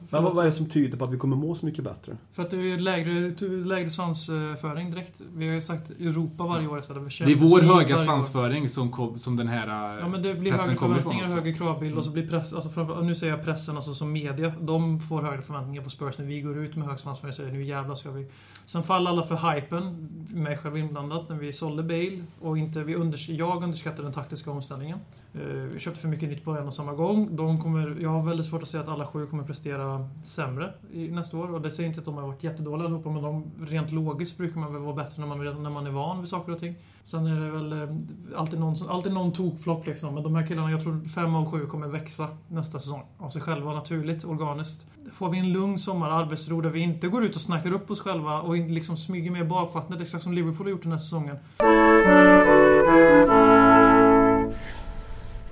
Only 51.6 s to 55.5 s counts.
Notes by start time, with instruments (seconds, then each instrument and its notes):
51.60 bassoon A3, clarinet E4, oboe A4, flute C#5
52.03 bassoon F#3, clarinet D4, flute D5
52.43 bassoon D3, clarinet F#4, flute B4
52.85 bassoon E3, clarinet E4, oboe G#4
53.06 clarinet D4
53.25 bassoon A2, clarinet C#4, oboe E4, flute A4